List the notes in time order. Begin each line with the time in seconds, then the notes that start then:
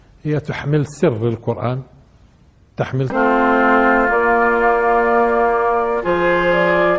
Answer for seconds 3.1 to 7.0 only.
3.10 A3 C4 F4 C5
4.06 A#3 D5
6.02 F3 F4 G#4 C5
6.52 D5